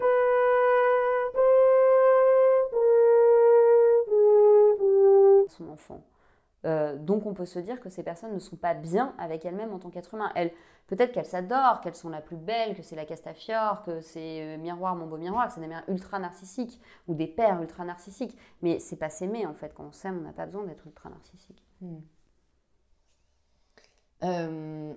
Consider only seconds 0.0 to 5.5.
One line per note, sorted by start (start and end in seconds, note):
0.00 1.33 B4
1.34 2.70 C5
2.72 4.07 A#4
4.07 4.75 G#4
4.78 5.46 G4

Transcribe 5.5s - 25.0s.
son enfant. Euh, donc on peut se dire que ces personnes ne sont pas bien avec elles-mêmes en tant qu'être humain. Elles, peut-être qu'elles s'adorent, qu'elles sont la plus belle, que c'est la Castafiore, que c'est euh, miroir mon beau miroir, que c'est des mères ultra narcissiques ou des pères ultra narcissiques. Mais c'est pas s'aimer en fait. Quand on s'aime, on n'a pas besoin d'être ultra narcissique. Hmm. Euh,